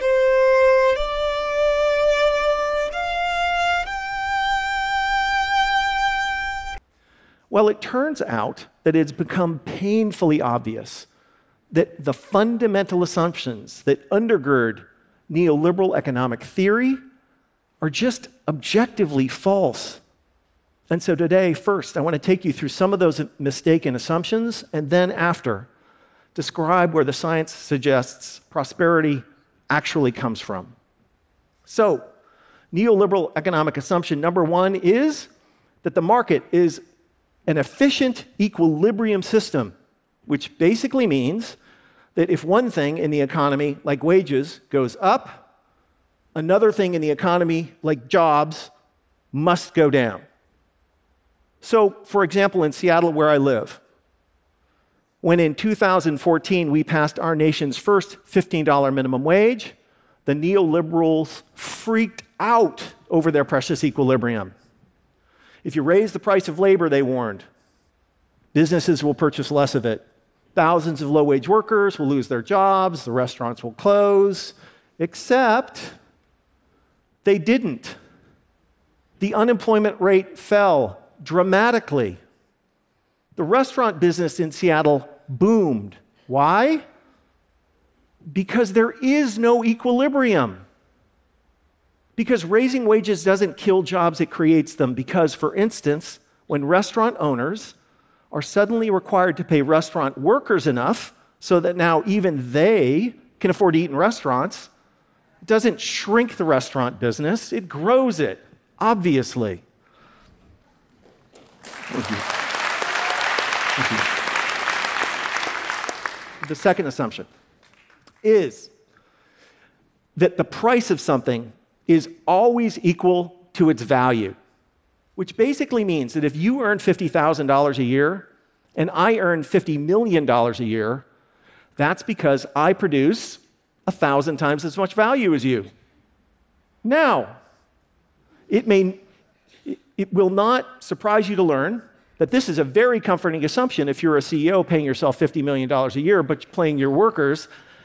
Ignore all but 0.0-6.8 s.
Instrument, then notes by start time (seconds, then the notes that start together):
violin
0.00 C5
0.95 D5
2.92 F5
3.85 G5